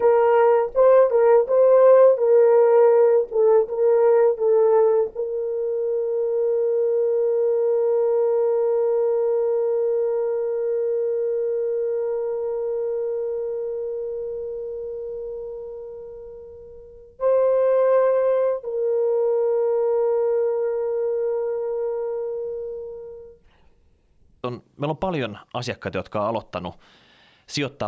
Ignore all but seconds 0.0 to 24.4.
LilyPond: \new Staff \with { instrumentName = "horn" } { \time 4/4 \tempo 4 = 82 ais'4 c''8 ais'8 c''4 ais'4~ | ais'8 a'8 ais'4 a'4 ais'4~ | ais'1~ | ais'1~ |
ais'1~ | ais'2.~ ais'8 c''8~ | c''4. ais'2~ ais'8~ | ais'1 | }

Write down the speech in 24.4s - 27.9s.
on, meillä on paljon asiakkaita, jotka on aloittanut sijoittaa